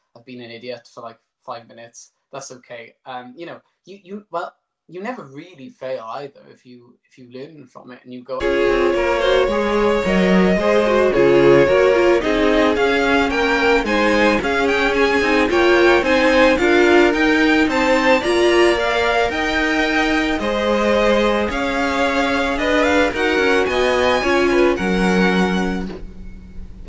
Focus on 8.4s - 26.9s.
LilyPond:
<<
  \new Staff \with { instrumentName = "violin" } { \time 4/4 \tempo 4 = 110 cis''2. dis''4~ | dis''4 cis''2 dis''4 | f''4 g''4 gis''4 f''8 g''8 | gis''4 g''4 gis''4 f''4 |
g''4 a''4 ais''4 f''4 | g''2 dis''2 | f''2 dis''8 f''8 fis''4 | gis''2 fis''2 | }
  \new Staff \with { instrumentName = "violin" } { \time 4/4 gis'4 ais'8 c''8 cis''2 | c''4 gis'4 ais'4 gis'4~ | gis'4 ais'4 c''4 gis'4~ | gis'4 cis''4 c''4 ais'4~ |
ais'4 c''4 d''2 | dis''2 c''2 | cis''2 b'4 ais'4 | dis''4 cis''8 b'8 ais'2 | }
  \new Staff \with { instrumentName = "viola" } { \time 4/4 f'4. fis'8 gis'4 ais'4 | gis'8 fis'8 f'4 fis'8 f'8 dis'4 | cis'2 dis'4 cis'4~ | cis'8 dis'8 f'4 dis'4 f'4 |
dis'2 f'4 ais'4~ | ais'2 gis'2~ | gis'2. fis'4~ | fis'4 f'4 cis'2 | }
  \new Staff \with { instrumentName = "cello" } { \time 4/4 cis'8 c'8 ais4 gis4 fis4 | gis4 cis4 ais4 c'4 | cis'4 ais4 gis4 cis'4~ | cis'8 c'8 ais4 c'4 d'4 |
dis'4 c'4 ais2 | dis'2 gis2 | cis'2 d'4 dis'8 cis'8 | b4 cis'4 fis2 | }
>>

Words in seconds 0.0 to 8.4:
I've been an idiot for like five minutes. That's okay. Um, you know, you you well, you never really fail either if you if you learn from it and you go